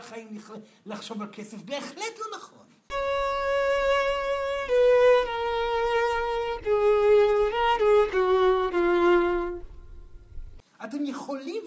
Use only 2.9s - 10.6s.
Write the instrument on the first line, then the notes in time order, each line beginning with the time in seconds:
violin
2.90 C#5
4.68 B4
5.25 A#4
6.64 G#4
7.51 A#4
7.79 G#4
8.13 F#4
8.71 F4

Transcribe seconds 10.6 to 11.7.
אתם יכולים